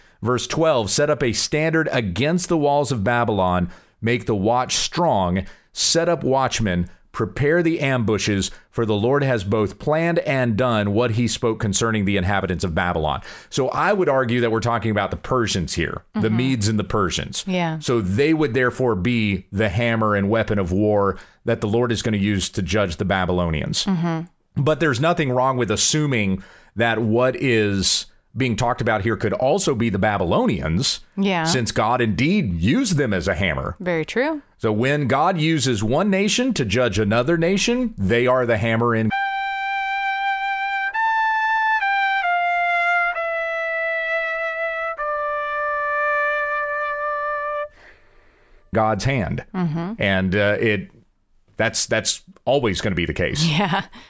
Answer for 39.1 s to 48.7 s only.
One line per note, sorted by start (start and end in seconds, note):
39.10 40.92 G5
40.93 41.80 A5
41.80 42.22 G5
42.22 43.13 F5
43.14 44.96 E5
44.97 47.70 D5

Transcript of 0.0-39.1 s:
Verse 12 Set up a standard against the walls of Babylon, make the watch strong, set up watchmen, prepare the ambushes, for the Lord has both planned and done what he spoke concerning the inhabitants of Babylon. So I would argue that we're talking about the Persians here, the mm-hmm. Medes and the Persians. Yeah. So they would therefore be the hammer and weapon of war that the Lord is going to use to judge the Babylonians. Mm-hmm. But there's nothing wrong with assuming that what is being talked about here could also be the Babylonians. Yeah. Since God indeed used them as a hammer. Very true. So when God uses one nation to judge another nation, they are the hammer in